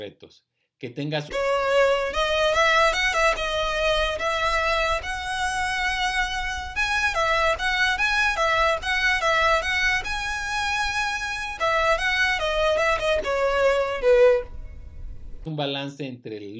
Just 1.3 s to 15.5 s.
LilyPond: \new Staff \with { instrumentName = "violin" } { \time 4/4 \tempo 4 = 146 cis''2 dis''4 e''4 | fis''8 e''8 dis''2 e''4~ | e''4 fis''2.~ | fis''4~ fis''16 gis''4 e''4 fis''8.~ |
fis''16 gis''4 e''4 fis''4 e''8.~ | e''16 fis''4 gis''2~ gis''8.~ | gis''4 e''4 fis''4 dis''4 | e''8 dis''8 cis''2 b'4 | }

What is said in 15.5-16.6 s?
un balance entre el